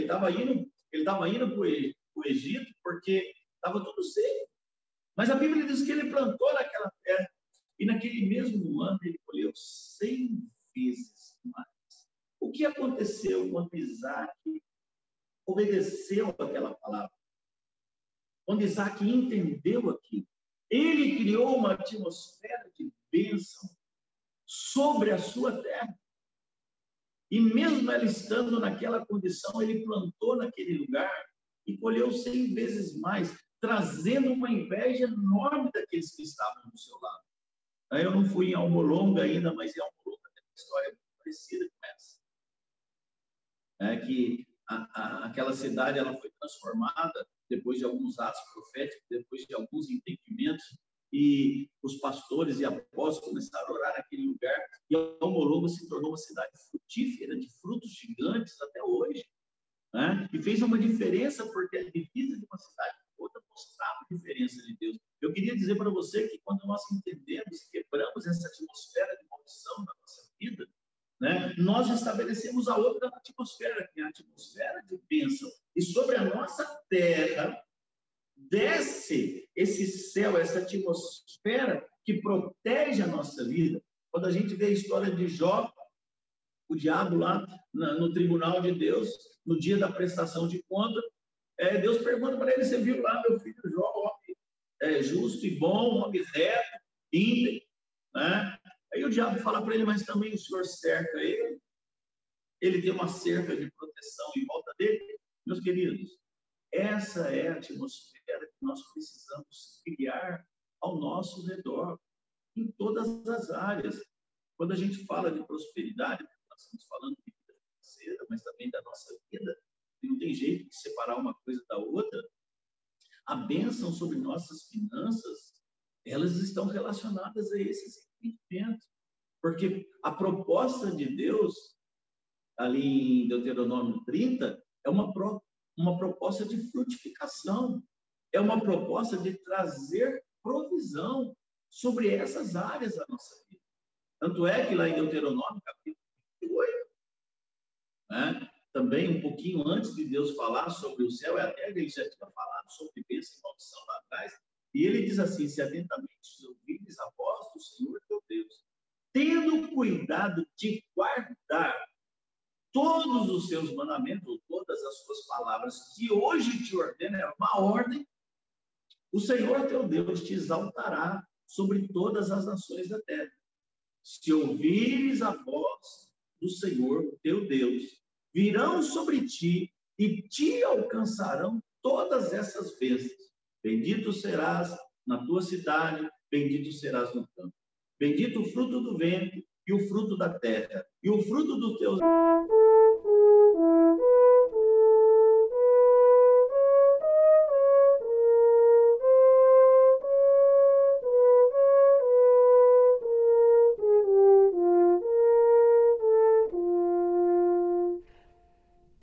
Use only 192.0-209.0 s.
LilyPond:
\new Staff \with { instrumentName = "horn" } { \time 4/4 \tempo 4 = 120 e'4 a'4 gis'4 e'4 | b'4 a'2 b'4~ | b'4 cis''4 dis''4 cis''4 | ais'2 c''2 |
cis''2 b'4 cis''4 | b'2 ais'4. gis'8 | g'4 f'4 ais'2 | a'4 f'2. | }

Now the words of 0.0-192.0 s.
Ele estava indo, ele estava indo para o Egito porque estava tudo seco. Mas a Bíblia diz que ele plantou naquela terra e naquele mesmo ano ele colheu cem vezes mais. O que aconteceu quando Isaac obedeceu aquela palavra? Quando Isaac entendeu aquilo, ele criou uma atmosfera de bênção sobre a sua terra. E mesmo ela estando naquela condição, ele plantou naquele lugar e colheu cem vezes mais trazendo uma inveja enorme daqueles que estavam do seu lado. Eu não fui em Almolonga ainda, mas em Almolonga tem uma história muito parecida com essa. É que a, a, aquela cidade ela foi transformada depois de alguns atos proféticos, depois de alguns entendimentos, e os pastores e apóstolos começaram a orar naquele lugar, e Almolonga se tornou uma cidade frutífera, de frutos gigantes até hoje. Né? E fez uma diferença porque a divisa de uma cidade outra mostrava a diferença de Deus. Eu queria dizer para você que quando nós entendemos e quebramos essa atmosfera de maldição na nossa vida, né, nós estabelecemos a outra atmosfera, que é a atmosfera de bênção. E sobre a nossa terra desce esse céu, essa atmosfera que protege a nossa vida. Quando a gente vê a história de Jó, o diabo lá no tribunal de Deus, no dia da prestação de conta, é, Deus pergunta para ele: Você viu lá meu filho Jó, homem é, justo e bom, homem reto, íntegro, né? Aí o diabo fala para ele: Mas também o Senhor cerca ele, ele tem uma cerca de proteção em volta dele. Meus queridos, essa é a atmosfera que nós precisamos criar ao nosso redor, em todas as áreas. Quando a gente fala de prosperidade, nós estamos falando de vida financeira, mas também da nossa vida não tem jeito de separar uma coisa da outra. A bênção sobre nossas finanças, elas estão relacionadas a esse sentimento. Porque a proposta de Deus, ali em Deuteronômio 30, é uma, pro, uma proposta de frutificação, é uma proposta de trazer provisão sobre essas áreas da nossa vida. Tanto é que lá em Deuteronômio, capítulo 28, né, também um pouquinho antes de Deus falar sobre o céu e a terra, ele já tinha falado sobre bênção e maldição lá atrás. E ele diz assim: se atentamente ouvires a voz do Senhor teu Deus, tendo cuidado de guardar todos os seus mandamentos, todas as suas palavras, que hoje te ordena, é uma ordem, o Senhor teu Deus te exaltará sobre todas as nações da terra. Se ouvires a voz do Senhor teu Deus, virão sobre ti e te alcançarão todas essas bênçãos. Bendito serás na tua cidade, bendito serás no campo. Bendito o fruto do vento e o fruto da terra, e o fruto dos teus